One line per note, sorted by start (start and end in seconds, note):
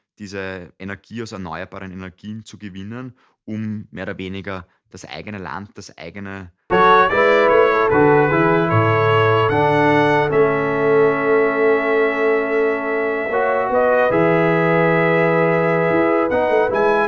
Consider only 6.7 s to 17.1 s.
6.70 7.10 F#3
6.70 7.10 F#4
6.70 7.09 A4
6.70 7.09 C#5
7.09 7.50 G#3
7.09 7.91 E4
7.09 7.72 B4
7.09 7.48 D5
7.48 7.90 A3
7.48 7.88 C#5
7.72 8.27 A4
7.90 8.31 D3
7.90 8.30 F#4
7.90 8.69 B4
8.27 8.71 E3
8.27 9.50 E4
8.27 8.67 G#4
8.68 9.49 A2
8.68 13.28 A4
8.68 9.49 C#5
9.49 10.29 D3
9.49 10.29 D4
9.49 10.29 F#5
10.29 13.29 A3
10.29 13.29 C#4
10.29 13.71 E5
13.29 13.69 A#3
13.29 14.10 F#4
13.29 13.69 C#5
13.69 14.09 B3
13.69 17.08 B4
13.69 14.11 D#5
14.10 15.90 E3
14.10 16.30 G#4
14.10 16.29 E5
15.90 16.30 E4
16.29 16.49 B3
16.29 16.69 D#4
16.29 16.69 F#5
16.49 16.69 A3
16.69 17.08 G#3
16.69 17.08 E4
16.69 17.08 G#5